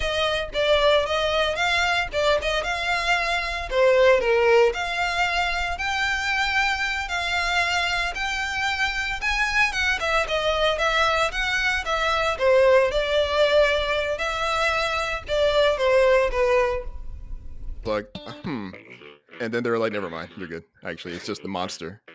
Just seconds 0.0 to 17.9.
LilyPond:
\new Staff \with { instrumentName = "violin" } { \time 4/4 \tempo 4 = 114 dis''4 d''4 dis''4 f''4 | d''8 dis''8 f''2 c''4 | ais'4 f''2 g''4~ | g''4. f''2 g''8~ |
g''4. gis''4 fis''8 e''8 dis''8~ | dis''8 e''4 fis''4 e''4 c''8~ | c''8 d''2~ d''8 e''4~ | e''4 d''4 c''4 b'4 | }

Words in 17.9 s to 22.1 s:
like, hmm. And then they were like, never mind, you're good. Actually, it's just the monster.